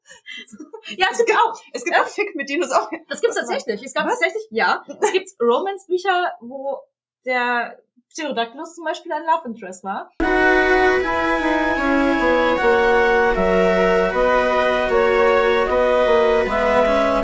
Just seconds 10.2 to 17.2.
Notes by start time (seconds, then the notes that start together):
10.20 D#4 F#4 B4 F#5
11.00 E4 G#5
11.40 D#4
11.76 C#4 C#5
12.19 B3
12.57 A#3 F#4 F#5
13.35 F#3 A#4 E5
14.10 B3 B4 D#5
14.89 A#3 C#5
15.66 B3 B4 D#5
16.06 A#3
16.45 G#3 B3 E5
16.85 C#4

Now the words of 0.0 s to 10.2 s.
Ja, es gibt auch. Es gibt auch Fick mit Dinosauriern. Das gibt's tatsächlich. Es gab Was? tatsächlich, ja. Es gibt Romance-Bücher, wo der Pterodactylus zum Beispiel ein Love Interest war.